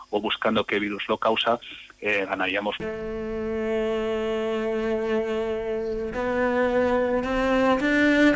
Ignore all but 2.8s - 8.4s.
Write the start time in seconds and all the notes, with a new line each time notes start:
2.80 A3
6.13 B3
7.23 C4
7.80 D4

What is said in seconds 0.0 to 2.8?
o buscando qué virus lo causa, ganaríamos